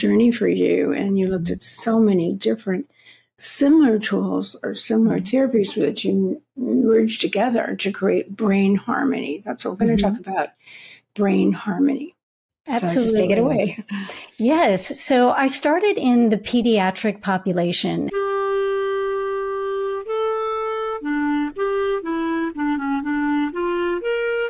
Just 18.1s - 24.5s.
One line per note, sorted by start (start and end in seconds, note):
18.10 20.05 G4
20.05 21.01 A4
21.01 21.50 D4
21.56 22.02 G4
22.02 22.51 E4
22.54 22.77 D4
22.77 23.01 C#4
23.02 23.51 D4
23.52 24.01 F4
24.01 24.50 A#4